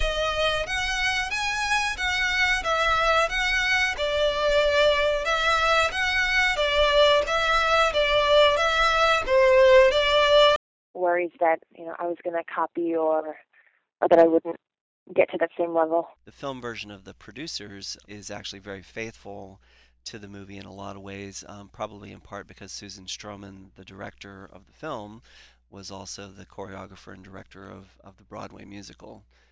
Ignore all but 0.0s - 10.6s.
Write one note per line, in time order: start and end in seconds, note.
0.00 0.66 D#5
0.66 1.30 F#5
1.30 1.96 G#5
1.97 2.63 F#5
2.63 3.29 E5
3.29 3.95 F#5
3.97 5.24 D5
5.24 5.90 E5
5.91 6.56 F#5
6.56 7.22 D5
7.26 7.92 E5
7.93 8.57 D5
8.57 9.22 E5
9.26 9.91 C5
9.91 10.56 D5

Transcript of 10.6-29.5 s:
worries that you know I was going to copy or or that I wouldn't get to that same level. The film version of The Producers is actually very faithful to the movie in a lot of ways, um, probably in part because Susan Stroman, the director of the film, was also the choreographer and director of, of the Broadway musical.